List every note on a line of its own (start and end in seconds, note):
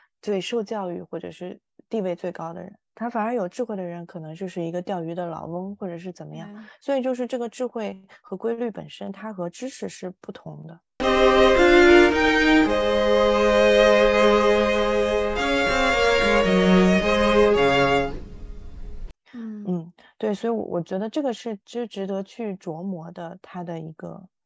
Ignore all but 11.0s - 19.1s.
11.00 11.55 C4
11.00 11.56 G4
11.00 11.84 C5
11.00 11.56 D#5
11.56 12.12 D4
11.56 12.11 F4
11.56 12.11 F5
11.86 12.66 A#4
12.11 12.63 D#4
12.11 12.65 D#4
12.11 12.68 G5
12.63 15.37 G#3
12.63 15.91 G#4
12.63 15.38 C5
12.63 15.35 D#5
15.35 15.65 C#4
15.35 17.02 C#5
15.35 16.44 F5
15.69 15.93 C4
15.93 16.20 A#3
15.93 17.01 A#4
16.23 16.45 G#3
16.44 16.99 F#3
16.44 17.53 D#5
17.01 17.55 G#3
17.01 18.10 G#4
17.01 17.53 C5
17.53 18.10 C#3
17.53 18.08 C#5
17.53 18.11 F5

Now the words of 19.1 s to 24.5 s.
嗯嗯，对，所以，我我觉得这个是值值得去琢磨的，他的一个